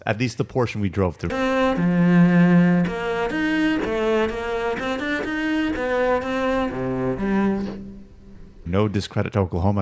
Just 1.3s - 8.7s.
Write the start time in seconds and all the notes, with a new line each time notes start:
1.30 C4
1.76 F3
2.86 A#3
3.30 D#4
3.84 A3
4.29 A#3
4.79 C4
4.99 D4
5.24 D#4
5.76 B3
6.22 C4
6.71 C3
7.17 G3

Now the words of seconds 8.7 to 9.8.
No discredit to Oklahoma.